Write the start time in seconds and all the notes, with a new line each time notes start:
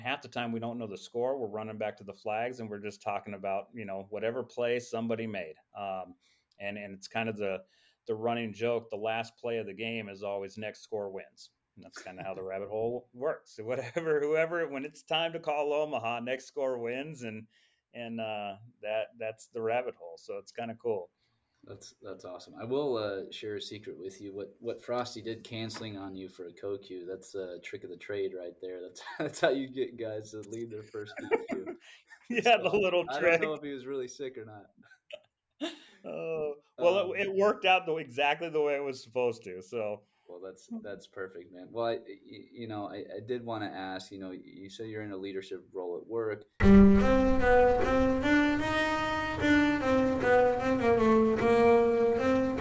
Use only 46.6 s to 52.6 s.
46.61 G3
47.01 C4
47.40 B3
47.84 C4
48.22 D4
48.59 D#4
49.41 D4
49.80 C4
50.21 B3
50.60 C4
50.79 A#3
50.98 A3
51.39 A#3
52.18 C4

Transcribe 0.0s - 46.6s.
Half the time we don't know the score. We're running back to the flags, and we're just talking about you know whatever play somebody made. Um, and and it's kind of the the running joke. The last play of the game is always next score wins. And that's kind of how the rabbit hole works. Whatever, whoever, when it's time to call Omaha, next score wins, and and uh, that that's the rabbit hole. So it's kind of cool. That's that's awesome. I will uh, share a secret with you. What what Frosty did canceling on you for a CoQ, that's a trick of the trade right there. That's that's how you get guys to lead their first VQ. yeah, so, the little trick. I don't know if he was really sick or not. oh well, um, it, it, worked out the, exactly the way it was supposed to. So well, that's that's perfect, man. Well, I, you know, I, I did want to ask. You know, you said you're in a leadership role at work.